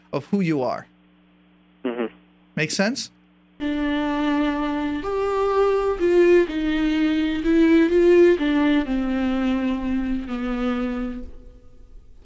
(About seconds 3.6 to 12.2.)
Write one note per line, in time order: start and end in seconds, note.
3.60 5.03 D4
5.03 5.98 G4
5.99 6.47 F4
6.47 7.43 D#4
7.43 7.89 E4
7.89 8.37 F4
8.38 8.85 D4
8.85 10.27 C4
10.27 11.23 B3